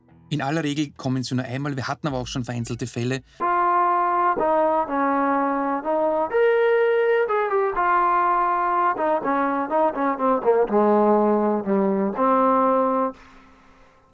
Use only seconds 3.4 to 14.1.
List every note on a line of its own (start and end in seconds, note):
3.40 4.37 F4
4.39 4.87 D#4
4.87 5.83 C#4
5.83 6.30 D#4
6.30 7.27 A#4
7.28 7.49 G#4
7.49 7.74 G4
7.75 8.96 F4
8.97 9.21 D#4
9.24 9.69 C#4
9.69 9.93 D#4
9.94 10.17 C#4
10.17 10.41 C4
10.43 10.67 A#3
10.68 11.64 G#3
11.64 12.12 G3
12.16 13.13 C4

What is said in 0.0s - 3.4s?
In aller Regel kommen sie nur einmal. Wir hatten aber auch schon vereinzelte Fälle,